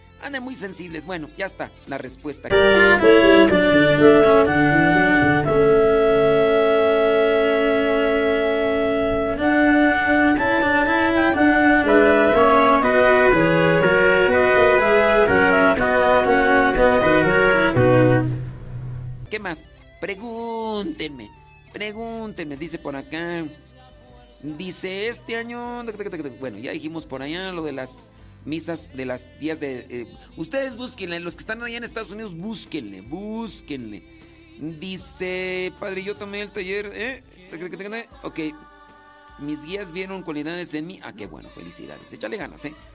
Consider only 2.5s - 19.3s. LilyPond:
<<
  \new Staff \with { instrumentName = "clarinet" } { \time 4/4 \tempo 4 = 122 d''4 cis''4 d''4 e''4 | fis''2 e''2~ | e''1~ | e''2 fis''2 |
a''4. g''8 fis''4 e''4~ | e''4 dis''4 cis''2 | dis''4 e''4 fis''8 e''8 dis''4 | fis''4 dis''4 cis''4 b'4 | }
  \new Staff \with { instrumentName = "trumpet" } { \time 4/4 ais'4 a'2.~ | a'1~ | a'1~ | a'1~ |
a'2. b'4 | cis''4 b'2 ais'4 | b'2 ais'4 fis'4~ | fis'4. b'8 ais'4 fis'4 | }
  \new Staff \with { instrumentName = "cello" } { \time 4/4 g'8 f'8 e'4 d'4. cis'8 | d'2 cis'2~ | cis'1~ | cis'2 d'2 |
e'8 d'8 e'4 d'2 | cis'4 fis'4 gis'4 fis'4~ | fis'4 gis'4 cis'4 b4 | cis'4 b8 fis'4 e'8 dis'4 | }
  \new Staff \with { instrumentName = "tuba" } { \time 4/4 g4 a8 g8 fis8 d8 a4 | d8 e8 fis8 d8 a2~ | a1~ | a2 d'2 |
cis'2 d'4 gis4 | ais4 b4 e4 fis4 | b8 ais8 gis4 fis4 b4 | ais4 b8 dis8 fis4 b,4 | }
>>